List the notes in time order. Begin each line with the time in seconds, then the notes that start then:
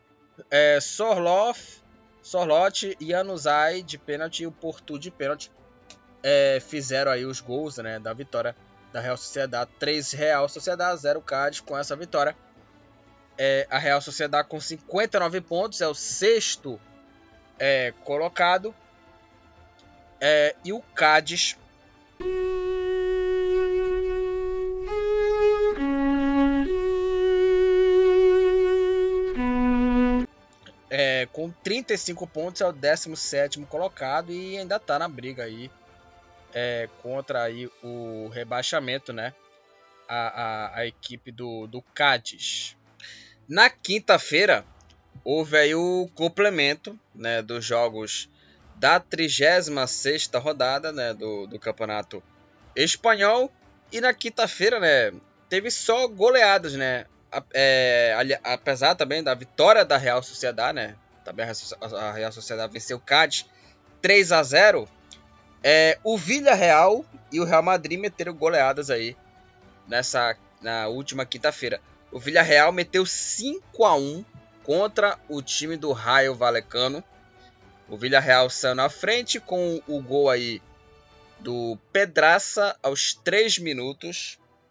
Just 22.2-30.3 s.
22.20 F#4
24.87 G#4
25.77 C#4
26.66 F#4
29.35 B3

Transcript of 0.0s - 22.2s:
É, Sorloth Sorlote e Anuzai de pênalti e o Porto de pênalti é, fizeram aí os gols né, da vitória da Real Sociedade. 3 Real Sociedade, 0 Cádiz com essa vitória. É, a Real Sociedade com 59 pontos, é o sexto é, colocado. É, e o Cádiz